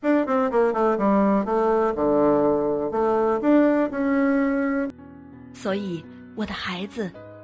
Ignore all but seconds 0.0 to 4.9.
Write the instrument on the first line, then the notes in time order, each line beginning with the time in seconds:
bassoon
0.02 D4
0.26 C4
0.51 A#3
0.73 A3
0.98 G3
1.45 A3
1.95 D3
2.91 A3
3.41 D4
3.90 C#4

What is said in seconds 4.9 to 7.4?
所以，我的孩子。